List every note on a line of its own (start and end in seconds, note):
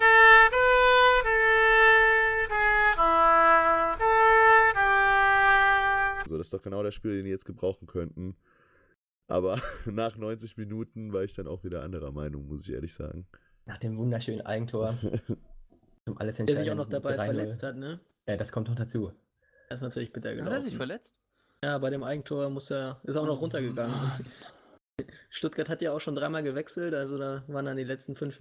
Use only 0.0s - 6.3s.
0.00 0.50 A4
0.51 1.24 B4
1.24 2.49 A4
2.49 2.96 G#4
2.96 3.96 E4
3.99 4.74 A4
4.74 6.24 G4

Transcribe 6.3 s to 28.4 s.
So, das ist doch genau der Spieler, den die jetzt gebrauchen könnten. Aber nach 90 Minuten war ich dann auch wieder anderer Meinung, muss ich ehrlich sagen. Nach dem wunderschönen Eigentor zum alles Der sich auch noch dabei verletzt hat, ne? Ja, das kommt noch dazu. Das ist natürlich bitter gelaufen. Hat er sich verletzt? Ja, bei dem Eigentor muss er, ist er auch noch runtergegangen. Und Stuttgart hat ja auch schon dreimal gewechselt, also da waren dann die letzten fünf